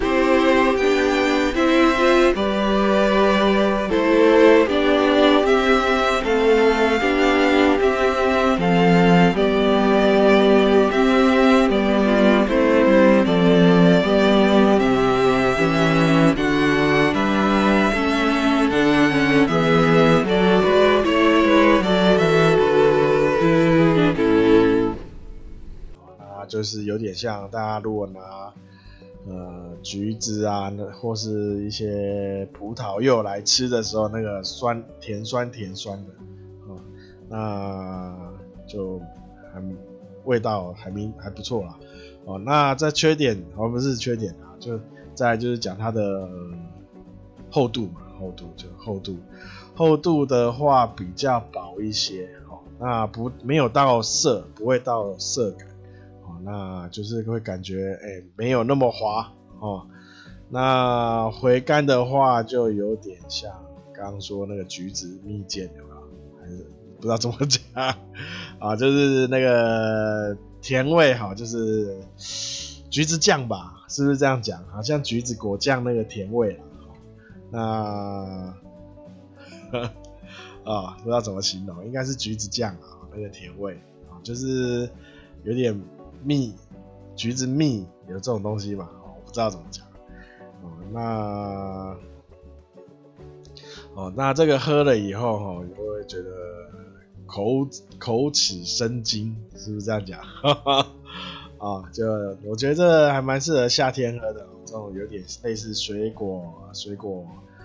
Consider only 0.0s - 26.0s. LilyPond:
<<
  \new Staff \with { instrumentName = "violin" } { \time 4/4 \tempo 4 = 77 c''4 g''4 e''4 d''4~ | d''4 c''4 d''4 e''4 | f''2 e''4 f''4 | d''2 e''4 d''4 |
c''4 d''2 e''4~ | e''4 fis''4 e''2 | fis''4 e''4 d''4 cis''4 | d''8 e''8 b'2 a'4 | }
  \new Staff \with { instrumentName = "violin" } { \time 4/4 g'2 c''4 b'4~ | b'4 a'4 g'2 | a'4 g'2 a'4 | g'2.~ g'8 f'8 |
e'4 a'4 g'2~ | g'4 fis'4 b'4 a'4~ | a'4 gis'4 a'8 b'8 cis''8 b'8 | a'2~ a'8 gis'8 e'4 | }
  \new Staff \with { instrumentName = "viola" } { \time 4/4 e'4 d'4 e'8 f'8 g'4~ | g'4 e'4 d'4 c'4~ | c'4 d'4 c'2 | b2 c'4 b4 |
c'2 b4 c'4 | cis'4 d'2 cis'4 | d'8 cis'8 b4 fis'4 e'4 | fis'2 e'8. d'16 cis'4 | }
  \new Staff \with { instrumentName = "cello" } { \time 4/4 c'4 b4 c'4 g4~ | g4 a4 b4 c'4 | a4 b4 c'4 f4 | g2 c'4 g4 |
a8 g8 f4 g4 c4 | e4 d4 g4 a4 | d4 e4 fis8 gis8 a8 gis8 | fis8 e8 d4 e4 a,4 | }
>>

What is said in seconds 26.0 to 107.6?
哦，话，就是有点像大家如果拿呃橘子啊，或是一些葡萄柚来吃的时候，那个酸甜酸甜酸的，哦，那就还味道还明还不错啦。哦，那这缺点哦不是缺点啊，就再就是讲它的厚度嘛，厚度就厚度，厚度的话比较薄一些。哦那不没有到涩，不会到涩感，哦，那就是会感觉哎、没有那么滑哦。那回甘的话就有点像刚刚说那个橘子蜜饯有没有？还是不知道怎么讲啊？就是那个甜味哈，就是橘子酱吧，是不是这样讲？好像橘子果酱那个甜味啦。那。啊、 不知道怎么形容，应该是橘子酱啊，那个甜味啊，就是有点蜜，橘子蜜有这种东西嘛？我不知道怎么讲。哦，那哦，那这个喝了以后哈，你会觉得口口齿生津，是不是这样讲？啊、就我觉得这还蛮适合夏天喝的，这种有点类似水果、水果、